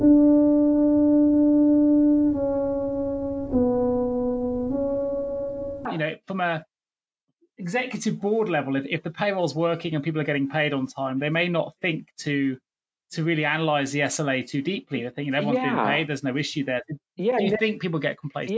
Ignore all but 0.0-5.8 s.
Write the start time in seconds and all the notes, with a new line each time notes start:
0.00 D4
2.33 C#4
3.52 B3
4.70 C#4